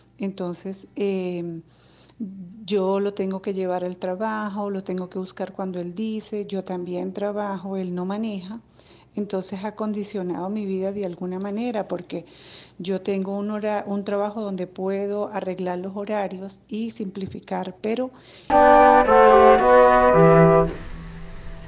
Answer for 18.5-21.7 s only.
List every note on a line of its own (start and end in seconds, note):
18.50 19.05 B3
18.50 19.04 D4
18.50 19.05 D5
18.50 19.05 G5
19.05 19.59 A3
19.05 19.30 A4
19.05 19.59 C5
19.05 19.61 F#5
19.30 19.57 G4
19.58 20.13 B3
19.58 20.12 F#4
19.58 20.68 B4
19.58 20.14 D#5
20.13 20.67 E3
20.13 20.67 G4
20.13 20.68 E5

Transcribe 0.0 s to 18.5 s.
entonces em, yo lo tengo que llevar al trabajo, lo tengo que buscar cuando él dice, yo también trabajo, él no maneja entonces ha condicionado mi vida de alguna manera porque yo tengo un, un trabajo donde puedo arreglar los horarios y simplificar, pero